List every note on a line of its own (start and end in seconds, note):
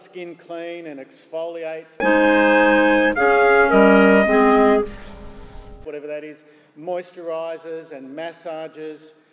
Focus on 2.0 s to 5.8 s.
2.00 3.14 G#3
2.00 3.14 D#4
2.00 3.14 C5
2.00 3.12 G#5
3.14 4.25 C#4
3.14 3.71 C#4
3.14 3.68 G#4
3.14 3.70 F5
3.68 4.26 G3
3.68 4.24 A#4
3.68 4.82 D#5
4.25 4.82 G#3
4.25 4.81 C4
4.25 4.84 G#4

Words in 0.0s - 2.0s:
skin clean and exfoliates,